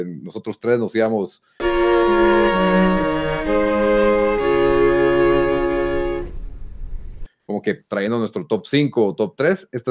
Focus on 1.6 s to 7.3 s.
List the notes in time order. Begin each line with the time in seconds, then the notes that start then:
1.60 A#3 F4 A#4 C#5
2.06 G#3
2.51 F#3 D#4
3.01 D#3
3.44 G#3 G#4 C5
4.37 C#3 F4 C#5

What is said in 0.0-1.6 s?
nosotros tres nos íbamos